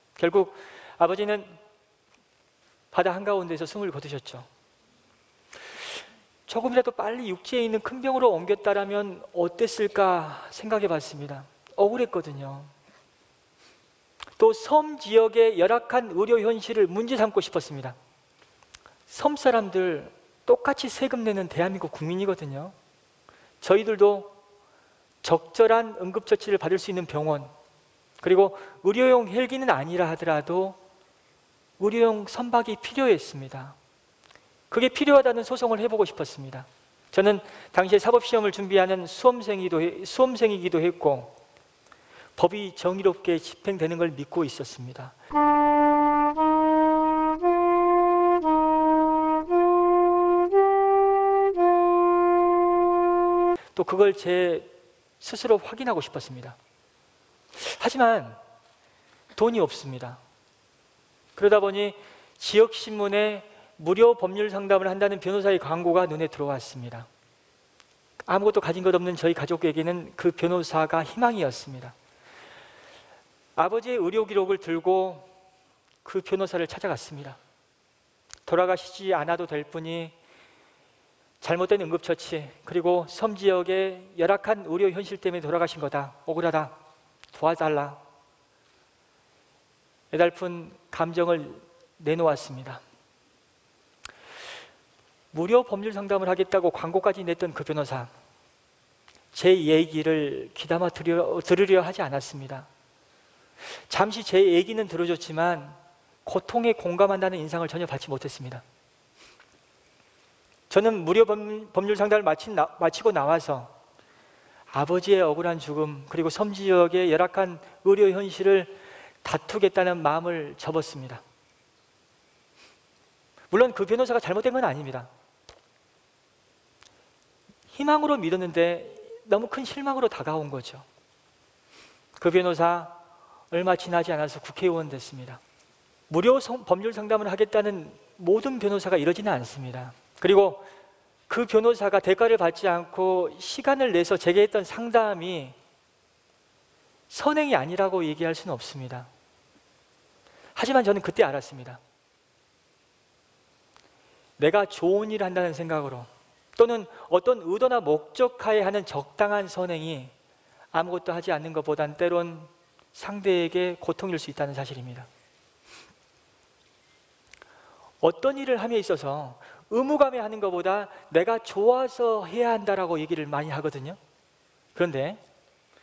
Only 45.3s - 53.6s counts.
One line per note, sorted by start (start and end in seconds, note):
45.32 46.33 D4
46.33 47.37 D#4
47.37 48.40 F4
48.40 49.43 D#4
49.45 50.48 F4
50.48 51.52 G4
51.52 53.56 F4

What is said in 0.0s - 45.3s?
결국 아버지는 바다 한가운데서 숨을 거두셨죠. 조금이라도 빨리 육지에 있는 큰 병으로 옮겼다라면 어땠을까 생각해 봤습니다. 억울했거든요. 또 섬 지역의 열악한 의료 현실을 문제 삼고 싶었습니다. 섬 사람들 똑같이 세금 내는 대한민국 국민이거든요. 저희들도 적절한 응급처치를 받을 수 있는 병원, 그리고 의료용 헬기는 아니라 하더라도 의료용 선박이 필요했습니다. 그게 필요하다는 소송을 해보고 싶었습니다. 저는 당시에 사법시험을 준비하는 수험생이기도, 수험생이기도 했고, 법이 정의롭게 집행되는 걸 믿고 있었습니다.